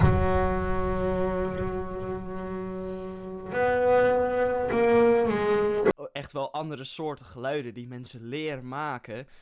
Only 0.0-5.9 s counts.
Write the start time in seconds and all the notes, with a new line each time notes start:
0.00 F#3
3.52 B3
4.71 A#3
5.28 G#3